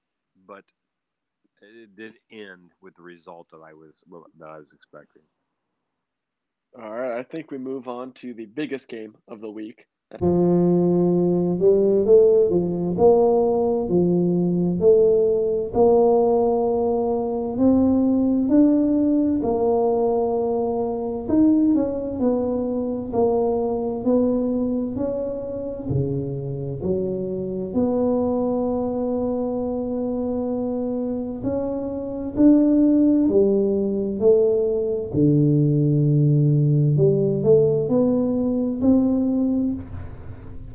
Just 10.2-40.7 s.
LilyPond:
\new Staff \with { instrumentName = "tuba" } { \time 4/4 \tempo 4 = 65 f4. g8 a8 f8 ais4 | f4 a4 ais2 | c'4 d'4 ais2 | dis'8 cis'8 b4 ais4 b4 |
cis'4 cis4 fis4 b4~ | b2. cis'4 | d'4 g4 a4 d4~ | d4 g8 a8 b4 c'4 | }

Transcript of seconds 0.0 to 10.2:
but it did end with the result that I was that I was expecting. All right, I think we move on to the biggest game of the week that